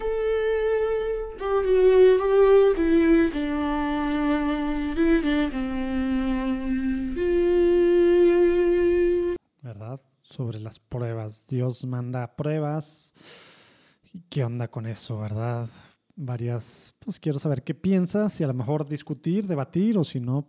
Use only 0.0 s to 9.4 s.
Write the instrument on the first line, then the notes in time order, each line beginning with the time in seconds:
viola
0.00 A4
1.39 G4
1.64 F#4
2.18 G4
2.76 E4
3.32 D4
4.96 E4
5.22 D4
5.51 C4
7.16 F4